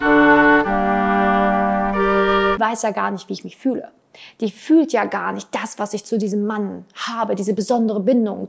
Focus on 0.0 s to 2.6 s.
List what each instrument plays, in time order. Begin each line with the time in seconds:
0.00 bassoon D3, clarinet D4, oboe F#4, flute A4
0.63 bassoon G3, clarinet A#3, oboe D4, flute G4
1.92 clarinet G4, oboe A#4, flute D5